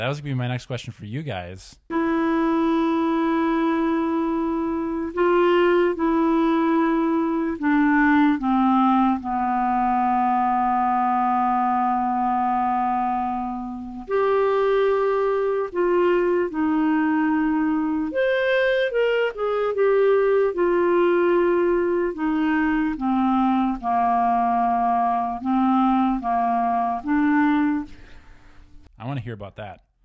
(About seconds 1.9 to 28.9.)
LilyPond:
\new Staff \with { instrumentName = "clarinet" } { \time 4/4 \tempo 4 = 74 e'1 | f'4 e'2 d'4 | c'4 b2.~ | b2. g'4~ |
g'4 f'4 dis'2 | c''4 ais'8 gis'8 g'4 f'4~ | f'4 dis'4 c'4 ais4~ | ais4 c'4 ais4 d'4 | }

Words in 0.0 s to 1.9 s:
That was going to be my next question for you guys.